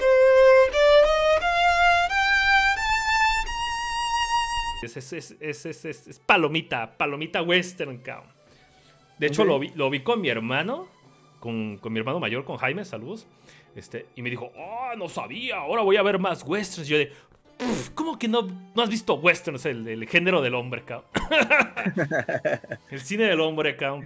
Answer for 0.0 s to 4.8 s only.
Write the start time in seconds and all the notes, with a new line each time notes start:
0.00 C5
0.73 D5
1.04 D#5
1.41 F5
2.09 G5
2.76 A5
3.46 A#5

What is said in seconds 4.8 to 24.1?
Es, es, es, palomita, palomita western, cabrón. De hecho, lo, vi, lo vi con mi hermano con, mi hermano mayor, con Jaime, saludos. Este, y me dijo, oh, no sabía, ahora voy a ver más westerns. Y yo de, ¿cómo que no, no has visto westerns? El, el género del hombre, cabrón. el cine del hombre, cabrón.